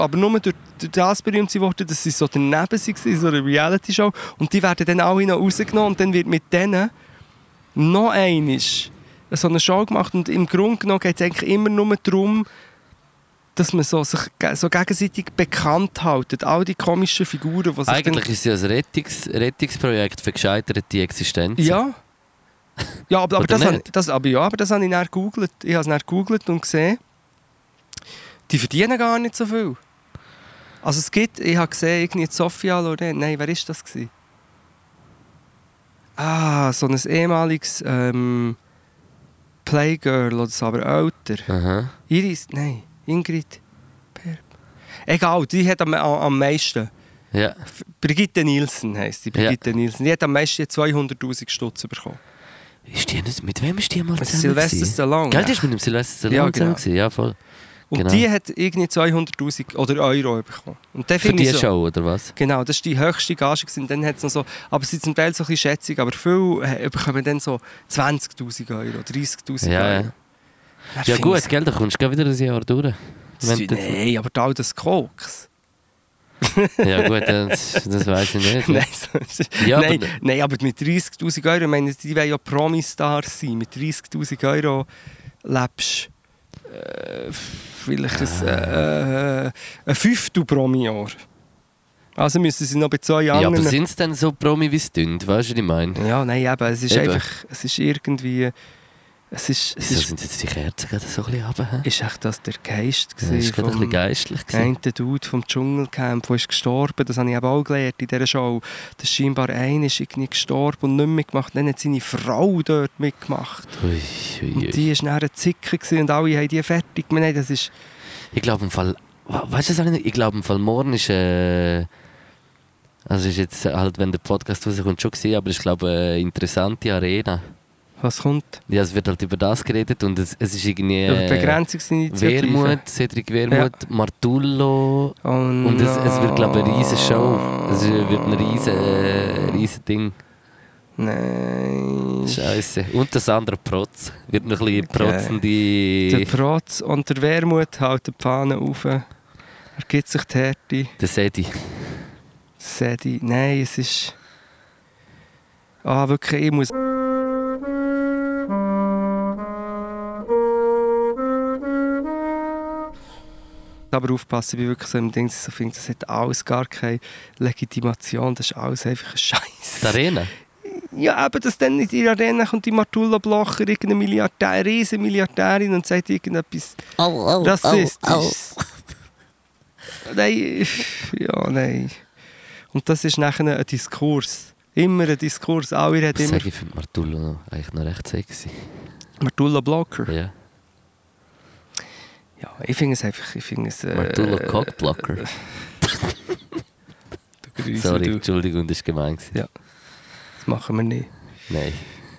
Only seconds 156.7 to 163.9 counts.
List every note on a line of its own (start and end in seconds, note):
156.70 157.58 C4
157.60 158.47 C#4
158.47 159.36 G3
159.36 160.24 G#3
160.27 161.14 A#3
161.14 161.59 C4
161.60 162.03 C#4
162.03 162.91 D#4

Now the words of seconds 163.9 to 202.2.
aber aufpassen, ich bin wirklich so im Ding, so finde, das hat alles gar keine Legitimation, das ist alles einfach ein Scheiß. Die Arena. Ja, eben, dass dann in die Arena kommt die Martulla Blocher, irgendeine Milliardär, riesen Milliardärin und sagt irgendetwas Rassistisches. Nein, ja, nein. Und das ist nachher ein Diskurs. Immer ein Diskurs. Alle reden Ich immer sage, ich finde Martullo noch, eigentlich noch recht sexy. Martulla Blocker. Ja. Ja, ich finde es einfach, ich finde es... Äh, Martullo Cockblocker. Du Grüße, Sorry, du. Entschuldigung, das war gemein. Ja. Das machen wir nicht. Nein.